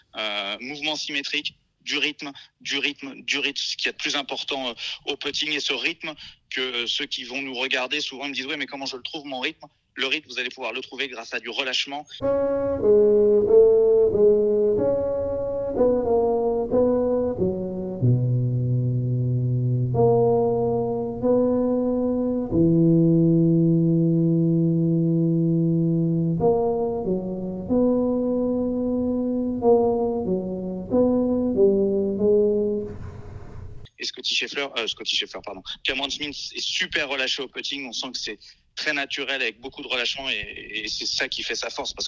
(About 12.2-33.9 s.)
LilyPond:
\new Staff \with { instrumentName = "tuba" } { \time 4/4 \tempo 4 = 93 cis'4 gis4 a4 gis4 | cis'4. b8 ais4 b4 | fis4 b,2. | ais2 b2 |
e1~ | e2 ais4 fis4 | b2. ais4 | fis4 b4 g4 gis4 | }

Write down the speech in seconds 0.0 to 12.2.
euh, mouvement symétrique, du rythme, du rythme, du rythme, ce qui est de plus important euh, au putting et ce rythme que ceux qui vont nous regarder souvent me disent ouais mais comment je le trouve mon rythme? Le rythme vous allez pouvoir le trouver grâce à du relâchement